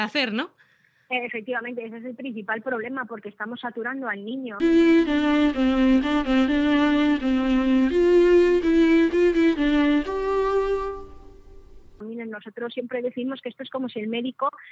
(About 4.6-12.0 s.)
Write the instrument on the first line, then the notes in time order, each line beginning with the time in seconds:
viola
4.60 E4
5.06 D4
5.54 C4
6.02 D4
6.24 C4
6.47 D4
7.20 C4
7.90 F4
8.62 E4
9.12 F4
9.34 E4
9.56 D4
10.05 G4